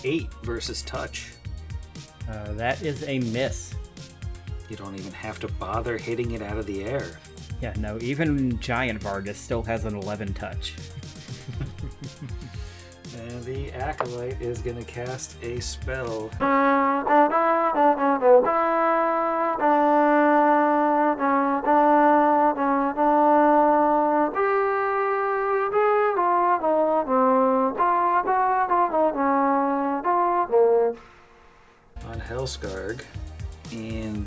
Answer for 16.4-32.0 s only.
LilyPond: \new Staff \with { instrumentName = "trombone" } { \time 4/4 \tempo 4 = 132 cis'4. d'8 e'4 d'8 cis'8 | b8 e'2~ e'8 d'4~ | d'2~ d'8 cis'4 d'8~ | d'4. cis'4 d'4.~ |
d'4. g'2~ g'8~ | g'8 gis'4 f'4 dis'4 c'8~ | c'4 f'4 fis'4 f'8 dis'8 | cis'2 f'4 ais4 | }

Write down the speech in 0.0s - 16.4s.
8 versus touch. Uh, that is a miss. You don't even have to bother hitting it out of the air. Yeah, no, even Giant Vargas still has an 11 touch. And the Acolyte is going to cast a spell